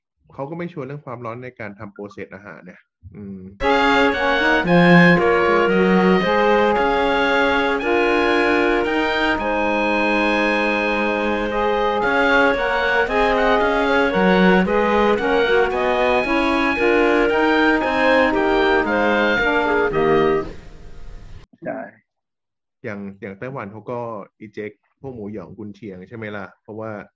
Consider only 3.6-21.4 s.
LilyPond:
<<
  \new Staff \with { instrumentName = "oboe" } { \time 4/4 \tempo 4 = 114 f''4 fis''4 gis''4 cis''4 | dis''2 f''2 | gis''2 g''4 gis''4~ | gis''2. dis''4 |
f''4 fis''4 gis''8 fis''8 f''4 | fis''4 dis''4 fis''4 gis''4~ | gis''2 g''4 gis''4 | g''4 f''2 dis''4 | }
  \new Staff \with { instrumentName = "clarinet" } { \time 4/4 cis''2 c''4 ais'4~ | ais'4 c''4 cis''2 | ais'2. c''4~ | c''1 |
cis''2 dis''4. cis''8~ | cis''4 b'4 ais'4 dis''4 | cis''4 ais'2 c''4 | g'4 c''4 ais'8 gis'8 g'4 | }
  \new Staff \with { instrumentName = "saxophone" } { \time 4/4 gis'4 cis'8 dis'8 f'2 | fis'4 gis'2. | f'2 dis'2~ | dis'2. gis'4~ |
gis'4 ais'4 gis'2 | ais'4 gis'4 cis'8 fis'4. | e'4 f'4 dis'2~ | dis'2 d'4 ais4 | }
  \new Staff \with { instrumentName = "cello" } { \time 4/4 cis'4 ais4 f4 ais8 gis8 | fis4 gis4 cis'2 | d'2 dis'4 gis4~ | gis1 |
cis'4 ais4 c'4 cis'4 | fis4 gis4 ais4 b4 | cis'4 d'4 dis'4 c'4 | ais4 gis4 ais4 dis4 | }
>>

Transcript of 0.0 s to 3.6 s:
เขาก็ไม่ชวนเรื่องความร้อนในการทำโปรเซสอาหารเนี่ยอืม